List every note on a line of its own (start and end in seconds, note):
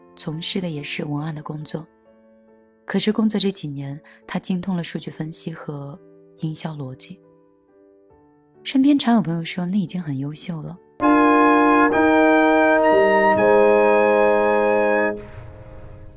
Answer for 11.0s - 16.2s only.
11.00 11.90 D4
11.00 11.90 F4
11.00 13.38 A#4
11.00 11.91 G#5
11.91 15.16 D#4
11.91 12.91 D#4
11.91 12.81 G5
12.82 13.37 A#5
12.91 13.35 G3
13.36 15.15 G#3
13.36 15.17 C5
13.36 15.16 G#5